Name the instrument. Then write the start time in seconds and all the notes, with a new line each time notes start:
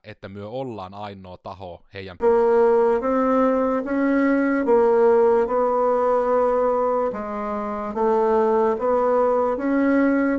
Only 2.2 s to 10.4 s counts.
bassoon
2.20 A#3
3.00 C4
3.84 C#4
4.65 A#3
5.47 B3
7.12 G#3
7.93 A3
8.78 B3
9.57 C#4